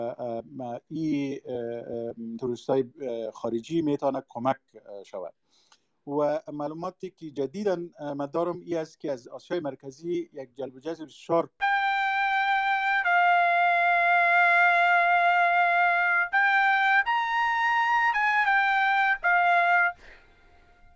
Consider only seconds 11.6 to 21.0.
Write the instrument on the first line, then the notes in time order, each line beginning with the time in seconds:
trumpet
11.60 G5
13.04 F5
16.31 G5
17.05 A#5
18.13 G#5
18.45 G5
19.22 F5